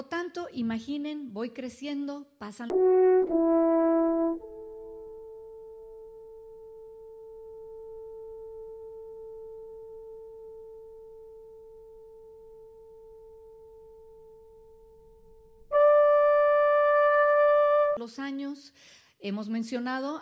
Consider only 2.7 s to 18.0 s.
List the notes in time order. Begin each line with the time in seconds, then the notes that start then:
2.70 F#4
3.29 E4
4.40 A4
15.71 D5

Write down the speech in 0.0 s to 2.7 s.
tanto, imaginen, voy creciendo, pasan